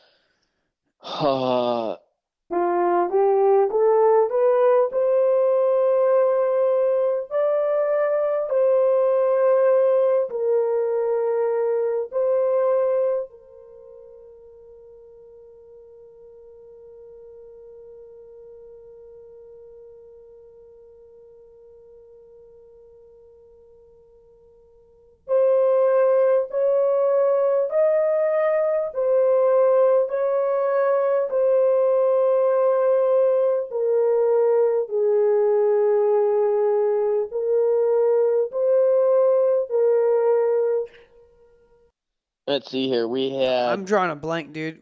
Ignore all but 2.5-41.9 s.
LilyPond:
\new Staff \with { instrumentName = "horn" } { \time 4/4 \tempo 4 = 50 f'8 g'8 a'8 b'8 c''2 | d''4 c''4. ais'4. | c''4 ais'2.~ | ais'1~ |
ais'2. c''4 | cis''4 dis''4 c''4 cis''4 | c''2 ais'4 gis'4~ | gis'4 ais'4 c''4 ais'4 | }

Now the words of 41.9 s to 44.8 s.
let's see here. We had I'm drawing a blank, dude.